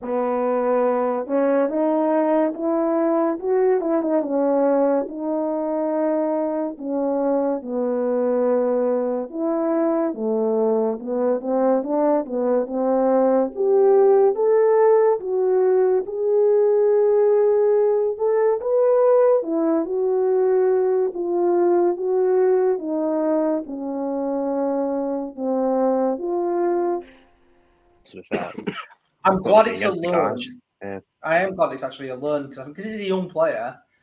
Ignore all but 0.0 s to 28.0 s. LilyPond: \new Staff \with { instrumentName = "horn" } { \time 4/4 \tempo 4 = 71 b4. cis'8 dis'4 e'4 | fis'8 e'16 dis'16 cis'4 dis'2 | cis'4 b2 e'4 | a4 b8 c'8 d'8 b8 c'4 |
g'4 a'4 fis'4 gis'4~ | gis'4. a'8 b'4 e'8 fis'8~ | fis'4 f'4 fis'4 dis'4 | cis'2 c'4 f'4 | }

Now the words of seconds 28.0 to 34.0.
To be fair, I'm glad it's a against loan. Yeah. I am glad it's actually a loan because I think because he's a young player,